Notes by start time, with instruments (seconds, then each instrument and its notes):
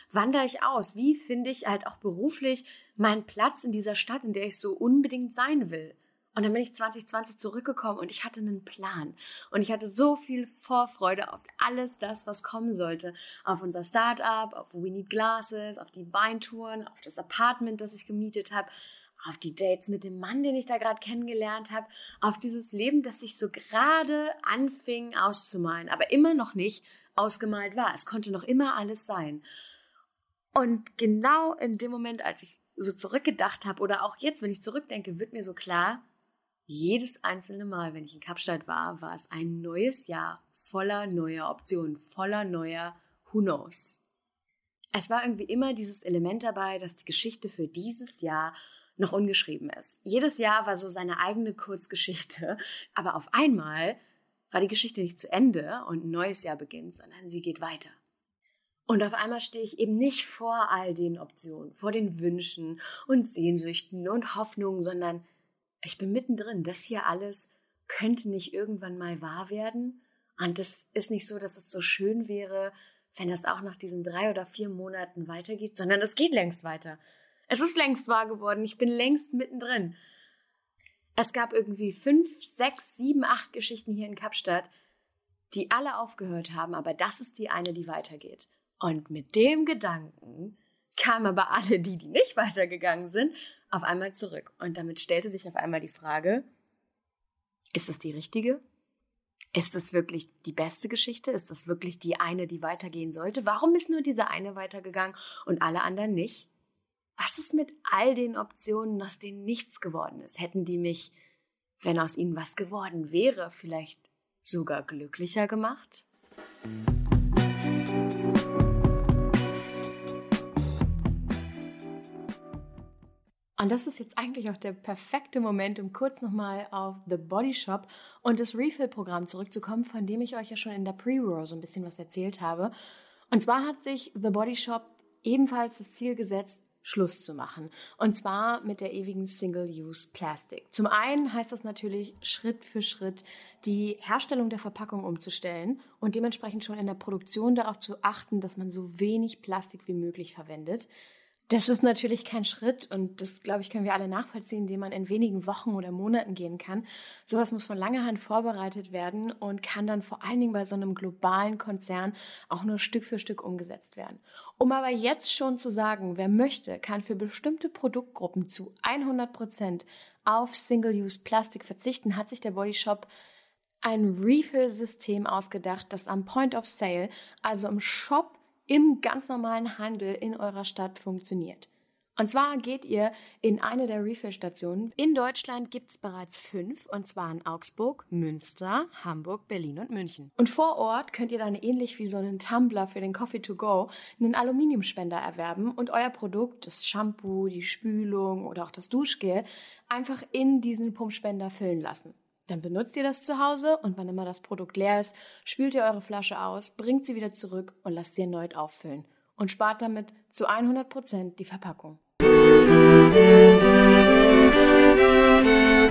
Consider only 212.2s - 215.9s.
212.20 cello D#3, viola B3, violin F#4 A4
212.66 cello E3, violin E4 G4
213.11 cello F#3, viola A3, violin A4 D5
213.60 cello G3, viola B3, violin G4
214.04 cello A3, viola C4
214.29 violin F#4
214.52 cello B3, viola D4, violin G4
214.95 viola C4, cello C4, violin E5
215.41 cello A3, violin A4 F#5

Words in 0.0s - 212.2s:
wandere ich aus? Wie finde ich halt auch beruflich meinen Platz in dieser Stadt, in der ich so unbedingt sein will? Und dann bin ich 2020 zurückgekommen und ich hatte einen Plan. Und ich hatte so viel Vorfreude auf alles das, was kommen sollte. Auf unser Startup, auf We Need Glasses, auf die Weintouren, auf das Apartment, das ich gemietet habe, auf die Dates mit dem Mann, den ich da gerade kennengelernt habe, auf dieses Leben, das sich so gerade anfing auszumalen, aber immer noch nicht ausgemalt war. Es konnte noch immer alles sein. Und genau in dem Moment, als ich so zurückgedacht habe oder auch jetzt, wenn ich zurückdenke, wird mir so klar, jedes einzelne Mal, wenn ich in Kapstadt war, war es ein neues Jahr voller neuer Optionen, voller neuer Who knows. Es war irgendwie immer dieses Element dabei, dass die Geschichte für dieses Jahr noch ungeschrieben ist. Jedes Jahr war so seine eigene Kurzgeschichte, aber auf einmal war die Geschichte nicht zu Ende und ein neues Jahr beginnt, sondern sie geht weiter. Und auf einmal stehe ich eben nicht vor all den Optionen, vor den Wünschen und Sehnsüchten und Hoffnungen, sondern ich bin mittendrin. Das hier alles könnte nicht irgendwann mal wahr werden. Und das ist nicht so, dass es so schön wäre, wenn das auch nach diesen drei oder vier Monaten weitergeht, sondern es geht längst weiter. Es ist längst wahr geworden. Ich bin längst mittendrin. Es gab irgendwie fünf, sechs, sieben, acht Geschichten hier in Kapstadt, die alle aufgehört haben, aber das ist die eine, die weitergeht. Und mit dem Gedanken kamen aber alle die, die nicht weitergegangen sind, auf einmal zurück. Und damit stellte sich auf einmal die Frage, ist es die richtige? Ist es wirklich die beste Geschichte? Ist das wirklich die eine, die weitergehen sollte? Warum ist nur diese eine weitergegangen und alle anderen nicht? Was ist mit all den Optionen, aus denen nichts geworden ist? Hätten die mich, wenn aus ihnen was geworden wäre, vielleicht sogar glücklicher gemacht? Und das ist jetzt eigentlich auch der perfekte Moment, um kurz nochmal auf The Body Shop und das Refill-Programm zurückzukommen, von dem ich euch ja schon in der Pre-Row so ein bisschen was erzählt habe. Und zwar hat sich The Body Shop ebenfalls das Ziel gesetzt, Schluss zu machen. Und zwar mit der ewigen Single-Use-Plastic. Zum einen heißt das natürlich, Schritt für Schritt die Herstellung der Verpackung umzustellen und dementsprechend schon in der Produktion darauf zu achten, dass man so wenig Plastik wie möglich verwendet. Das ist natürlich kein Schritt und das, glaube ich, können wir alle nachvollziehen, den man in wenigen Wochen oder Monaten gehen kann. Sowas muss von langer Hand vorbereitet werden und kann dann vor allen Dingen bei so einem globalen Konzern auch nur Stück für Stück umgesetzt werden. Um aber jetzt schon zu sagen, wer möchte, kann für bestimmte Produktgruppen zu 100 Prozent auf Single-Use-Plastik verzichten, hat sich der Body Shop ein Refill-System ausgedacht, das am Point of Sale, also im Shop im ganz normalen Handel in eurer Stadt funktioniert. Und zwar geht ihr in eine der Refill-Stationen. In Deutschland gibt's bereits fünf, und zwar in Augsburg, Münster, Hamburg, Berlin und München. Und vor Ort könnt ihr dann ähnlich wie so einen Tumbler für den Coffee to go einen Aluminiumspender erwerben und euer Produkt, das Shampoo, die Spülung oder auch das Duschgel, einfach in diesen Pumpspender füllen lassen. Dann benutzt ihr das zu Hause und wann immer das Produkt leer ist, spült ihr eure Flasche aus, bringt sie wieder zurück und lasst sie erneut auffüllen und spart damit zu 100 Prozent die Verpackung.